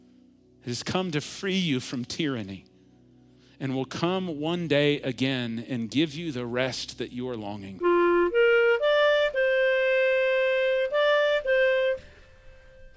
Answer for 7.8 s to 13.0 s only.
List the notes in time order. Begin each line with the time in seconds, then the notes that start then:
7.80 F4
8.31 A#4
8.79 D5
9.33 C5
10.90 D5
11.44 C5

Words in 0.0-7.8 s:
It has come to free you from tyranny and will come one day again and give you the rest that you are longing